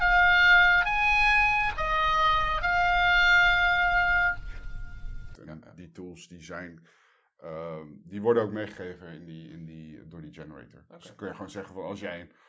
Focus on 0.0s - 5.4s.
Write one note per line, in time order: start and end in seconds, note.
0.00 0.85 F5
0.85 1.72 G#5
1.77 2.61 D#5
2.61 4.35 F5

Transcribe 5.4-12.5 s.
ja, en die tools die zijn, ehm, die worden ook meegegeven in die, in die, door die generator. Dus dan kun je gewoon zeggen van als jij een